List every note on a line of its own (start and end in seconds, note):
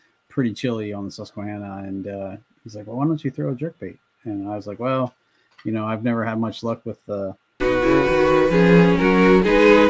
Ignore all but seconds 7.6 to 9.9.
7.60 7.83 B2
7.60 7.81 D#4
7.60 8.51 F#4
7.60 8.96 B4
7.82 8.06 C#3
7.82 8.03 E4
8.03 8.50 D#3
8.03 8.49 F#4
8.50 8.96 F3
8.50 9.42 C#4
8.50 8.96 G#4
8.96 9.45 F#3
8.96 9.43 F#4
8.96 9.42 A#4
9.43 9.89 G#3
9.43 9.89 D#4
9.43 9.88 G#4
9.43 9.89 B4